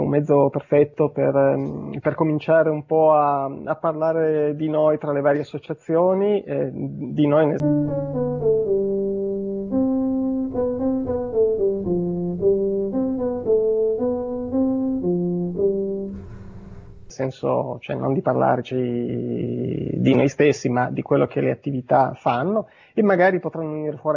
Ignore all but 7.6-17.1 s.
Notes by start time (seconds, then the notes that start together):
7.60 D4
7.87 C#4
8.13 B3
8.40 A3
8.65 G3
9.71 C4
10.54 B3
10.79 C4
11.05 B3
11.32 A3
11.58 G3
11.85 F3
12.40 G3
12.92 C4
13.18 B3
13.45 A3
13.98 B3
14.51 C4
15.02 F3
15.57 G3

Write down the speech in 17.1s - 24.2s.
senso, cioè non di parlarci di noi stessi, ma di quello che le attività fanno e magari potranno venire fuori